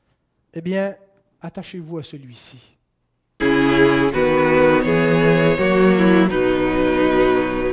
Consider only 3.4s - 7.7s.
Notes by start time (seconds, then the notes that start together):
3.40 C#3 C#4 E4 G#4
4.12 D#3 B3 F#4 B4
4.81 E3 G#4 C#5
5.58 F#3 A#3 F#4
5.97 E4
6.28 B2 F#3 D#4 B4